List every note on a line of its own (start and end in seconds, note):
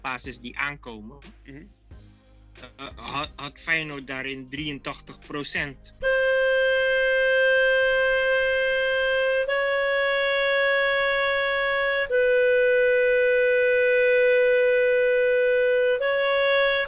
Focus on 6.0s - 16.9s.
6.02 9.47 C5
9.47 12.08 C#5
12.09 16.00 B4
16.00 16.87 C#5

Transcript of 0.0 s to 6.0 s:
passes die aankomen, mm had, had Feyenoord daarin 83%